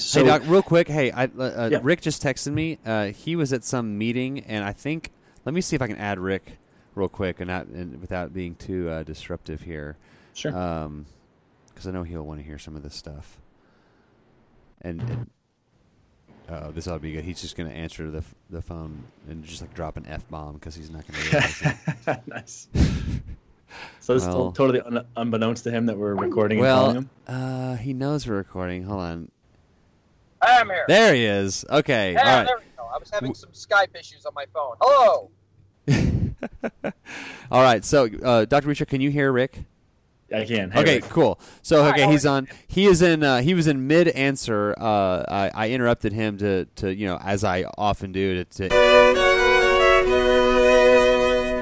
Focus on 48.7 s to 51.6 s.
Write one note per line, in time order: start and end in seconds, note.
48.70 49.14 B3
48.70 51.61 F#4
48.70 49.13 B4
48.70 49.14 D5
49.13 50.05 A#3
49.13 49.36 C#5
49.13 49.79 F#5
49.38 49.61 B4
49.61 50.04 C#5
49.79 50.01 E5
50.04 51.61 B3
50.04 51.61 B4
50.04 51.61 D#5